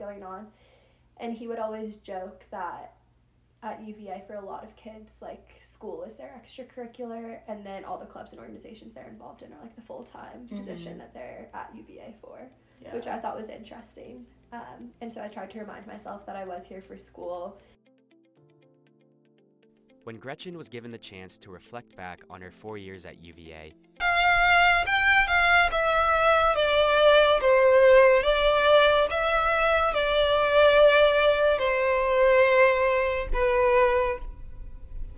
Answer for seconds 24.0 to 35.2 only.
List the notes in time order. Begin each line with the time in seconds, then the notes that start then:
24.00 F5
24.86 G5
25.27 F5
25.71 E5
26.55 D5
27.41 C5
28.23 D5
29.10 E5
29.93 D5
31.58 C5
33.33 B4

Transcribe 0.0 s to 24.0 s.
going on. And he would always joke that at UVA for a lot of kids, like school is their extracurricular, and then all the clubs and organizations they're involved in are like the full time Mhm. position that they're at UVA for, Yeah. which I thought was interesting. Um, and so I tried to remind myself that I was here for school. When Gretchen was given the chance to reflect back on her four years at UVA,